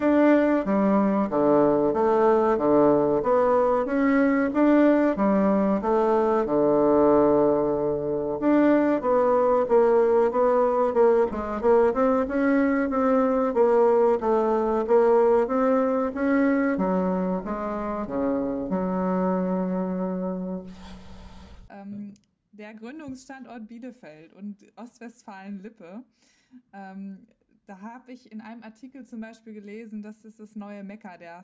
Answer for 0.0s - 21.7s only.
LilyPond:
\new Staff \with { instrumentName = "bassoon" } { \time 4/4 \tempo 4 = 93 d'4 g4 d4 a4 | d4 b4 cis'4 d'4 | g4 a4 d2~ | d4 d'4 b4 ais4 |
b4 ais8 gis8 ais8 c'8 cis'4 | c'4 ais4 a4 ais4 | c'4 cis'4 fis4 gis4 | cis4 fis2. | }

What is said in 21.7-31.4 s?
Ähm, der Gründungsstandort Bielefeld und Ostwestfalen-Lippe. Ähm, da habe ich in einem Artikel zum Beispiel gelesen, das ist das neue Mekka der